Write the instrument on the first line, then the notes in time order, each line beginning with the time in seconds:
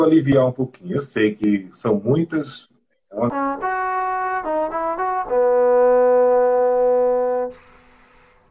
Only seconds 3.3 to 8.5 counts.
trombone
3.30 C#4
3.62 F#4
4.44 D#4
4.70 E4
4.97 F#4
5.28 B3